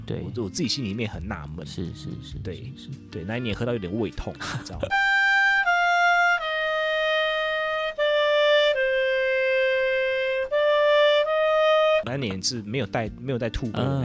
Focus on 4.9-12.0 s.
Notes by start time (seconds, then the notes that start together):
4.90 G5
5.64 F5
6.39 D#5
7.97 D5
8.74 C5
10.50 D5
11.24 D#5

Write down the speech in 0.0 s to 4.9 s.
对，我我自己心里面很纳闷。是是是，对是，对，那一年喝到有点胃痛，你知道吗？